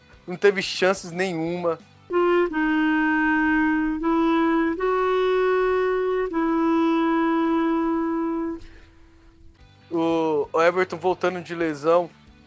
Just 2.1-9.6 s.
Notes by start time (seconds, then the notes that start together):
2.10 F4
2.50 D#4
3.99 E4
4.77 F#4
6.30 E4